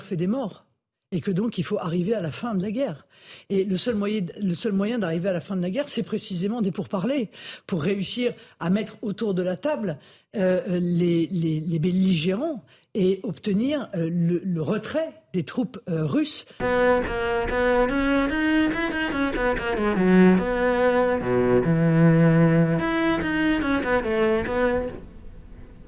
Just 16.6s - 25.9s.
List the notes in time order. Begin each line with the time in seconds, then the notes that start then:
16.60 B3
17.06 A#3
17.49 B3
17.89 C#4
18.29 D#4
18.73 E4
18.91 D#4
19.12 C#4
19.36 B3
19.58 A#3
19.77 G#3
19.96 F#3
20.38 B3
21.21 B2
21.64 E3
22.79 E4
23.21 D#4
23.62 C#4
23.83 B3
24.03 A3
24.46 B3